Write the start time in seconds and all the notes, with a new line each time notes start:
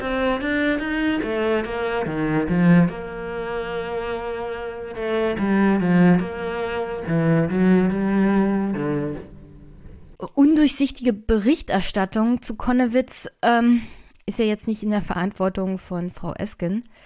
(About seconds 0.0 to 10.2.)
0.00 C4
0.41 D4
0.79 D#4
1.23 A3
1.64 A#3
2.05 D#3
2.48 F3
2.88 A#3
4.95 A3
5.38 G3
5.80 F3
6.19 A#3
7.07 E3
7.49 F#3
7.90 G3
8.73 D3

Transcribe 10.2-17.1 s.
undurchsichtige Berichterstattung zu Konnewitz ähm, ist ja jetzt nicht in der Verantwortung von Frau Esken,